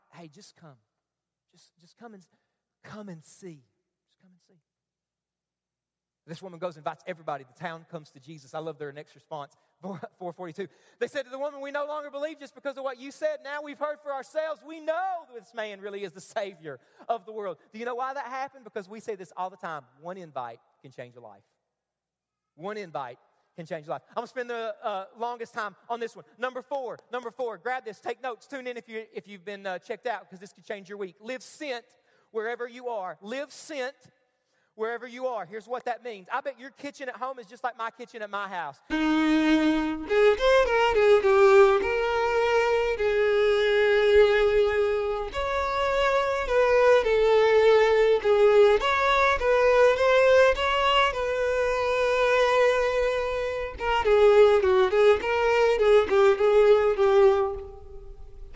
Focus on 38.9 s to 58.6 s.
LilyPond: \new Staff \with { instrumentName = "violin" } { \time 4/4 \tempo 4 = 103 dis'2 gis'8 c''8 ais'8 gis'8 | g'4 ais'2 gis'4~ | gis'2. cis''4~ | cis''4 b'4 a'2 |
gis'4 cis''4 b'4 c''4 | cis''4 b'2.~ | b'4. ais'8 gis'4 fis'8 gis'8 | ais'4 gis'8 g'8 gis'4 g'4 | }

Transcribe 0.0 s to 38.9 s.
hey, just come. Just, just come and come and see. Just come and see. This woman goes and invites everybody. The town comes to Jesus. I love their next response, 442. They said to the woman, We no longer believe just because of what you said. Now we've heard for ourselves. We know this man really is the Savior of the world. Do you know why that happened? Because we say this all the time one invite can change a life. One invite can change life. I'm gonna spend the uh, longest time on this one. Number four, number four, grab this, take notes, tune in if, you, if you've been uh, checked out because this could change your week. Live sent wherever you are. Live sent wherever you are. Here's what that means. I bet your kitchen at home is just like my kitchen at my house.